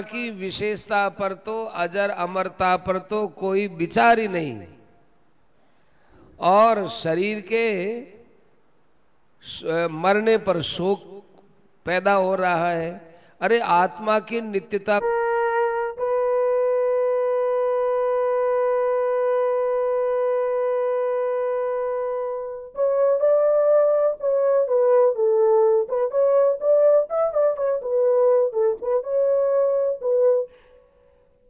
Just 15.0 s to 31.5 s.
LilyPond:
\new Staff \with { instrumentName = "horn" } { \time 4/4 \tempo 4 = 124 ais'2 b'2~ | b'1~ | b'1~ | b'1 |
cis''4 d''2 cis''4 | b'4 a'4. b'8 cis''4 | d''4 e''8 d''8 cis''8 b'4. | a'8 b'8 cis''2 b'4 | }